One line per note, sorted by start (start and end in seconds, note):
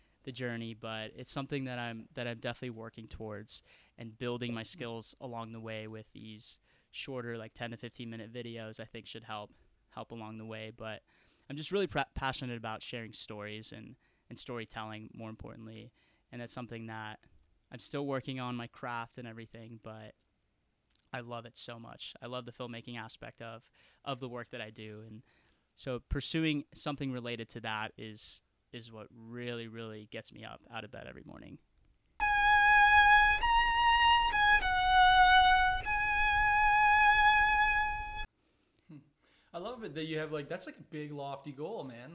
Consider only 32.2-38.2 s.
32.20 33.40 G#5
33.41 34.31 A#5
34.32 34.61 G#5
34.61 35.81 F#5
35.84 38.24 G#5